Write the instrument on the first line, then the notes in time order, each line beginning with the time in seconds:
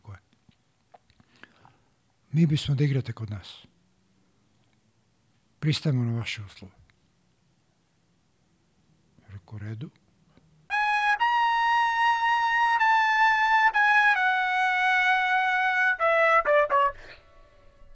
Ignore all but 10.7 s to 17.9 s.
trumpet
10.70 G#5
11.19 A#5
12.79 A5
13.73 G#5
14.15 F#5
15.99 E5
16.45 D5
16.70 C#5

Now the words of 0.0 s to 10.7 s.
ko je. Mi bismo da igrate kod nas. Pristajemo na vaše uslove. Rekao, redu.